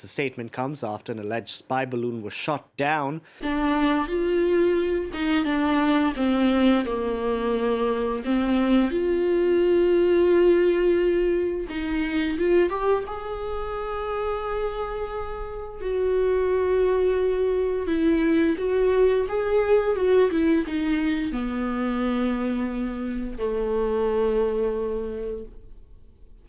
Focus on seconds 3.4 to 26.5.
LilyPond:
\new Staff \with { instrumentName = "viola" } { \time 4/4 \tempo 4 = 87 d'4 f'4. dis'8 d'4 | c'4 ais2 c'4 | f'1 | dis'4 f'8 g'8 gis'2~ |
gis'2 fis'2~ | fis'4 e'4 fis'4 gis'4 | fis'8 e'8 dis'4 b2~ | b4 a2. | }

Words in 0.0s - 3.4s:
The statement comes after an alleged spy balloon was shot down.